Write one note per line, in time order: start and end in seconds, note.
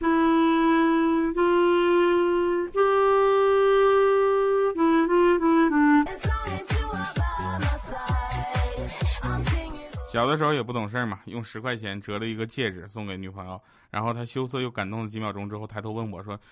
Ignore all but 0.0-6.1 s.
0.01 1.34 E4
1.34 2.68 F4
2.74 4.75 G4
4.75 5.07 E4
5.07 5.38 F4
5.38 5.70 E4
5.70 6.03 D4